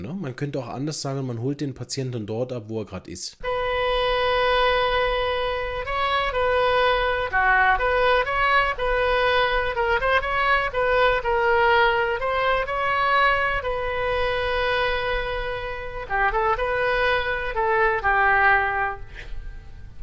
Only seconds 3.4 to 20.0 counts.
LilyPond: \new Staff \with { instrumentName = "oboe" } { \time 4/4 \tempo 4 = 123 b'1~ | b'4 cis''4 b'2 | fis'4 b'4 cis''4 b'4~ | b'4 ais'8 c''8 cis''4 b'4 |
ais'2 c''4 cis''4~ | cis''4 b'2.~ | b'2 g'8 a'8 b'4~ | b'4 a'4 g'2 | }